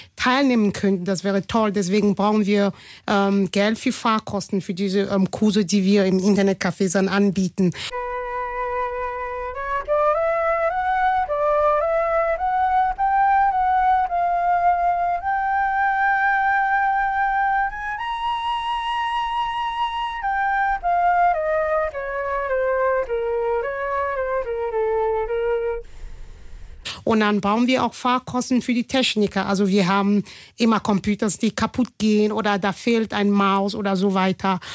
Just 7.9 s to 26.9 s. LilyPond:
\new Staff \with { instrumentName = "flute" } { \time 4/4 \tempo 4 = 107 b'2. cis''8 d''8 | e''4 fis''4 d''4 e''4 | fis''4 g''4 fis''4 f''4~ | f''4 g''2.~ |
g''4. gis''8 ais''2~ | ais''2 g''4 f''4 | dis''4 cis''4 c''4 ais'4 | cis''4 c''8 ais'8 a'4 ais'4 | }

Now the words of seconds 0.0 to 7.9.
teilnehmen könnten, das wäre toll. Deswegen brauchen wir ähm, Geld für Fahrkosten, für diese ähm, Kurse, die wir im Internetcafé dann anbieten.